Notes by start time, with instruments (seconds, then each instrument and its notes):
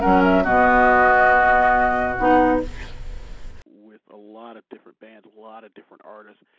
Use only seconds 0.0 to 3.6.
0.00 bassoon F#3, clarinet C#4, oboe A#4, flute F#5
0.23 flute E5
0.43 bassoon B2, clarinet B3, oboe F#4, flute D#5
2.16 bassoon B3, clarinet D#4, flute F#5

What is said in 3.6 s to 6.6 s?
with a lot of different bands, a lot of different artists.